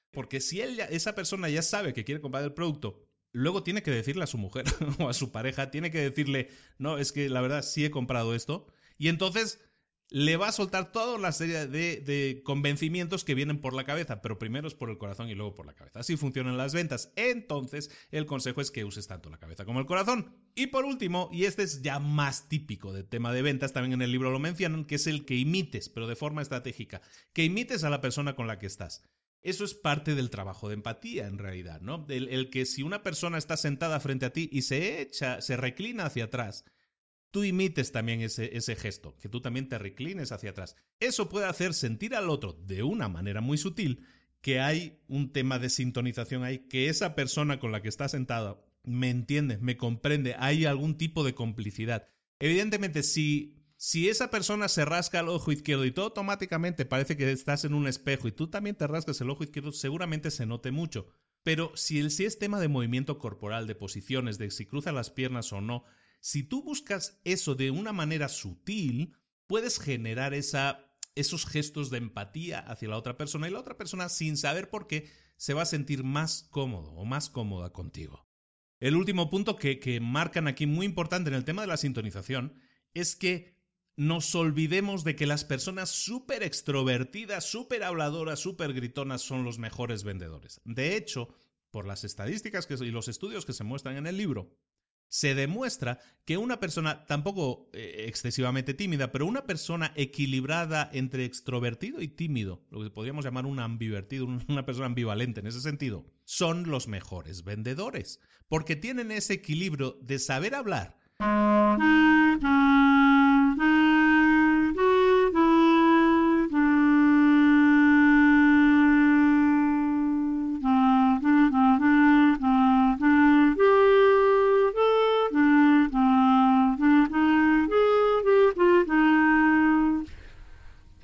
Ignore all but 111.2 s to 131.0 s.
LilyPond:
\new Staff \with { instrumentName = "clarinet" } { \time 4/4 \tempo 4 = 102 gis4 dis'4 cis'2 | dis'2 fis'4 e'4~ | e'4 d'2.~ | d'1 |
c'4 d'8 c'8 d'4 c'4 | d'4 g'2 a'4 | d'4 c'4. d'8 dis'4 | gis'4 g'8 f'8 dis'2 | }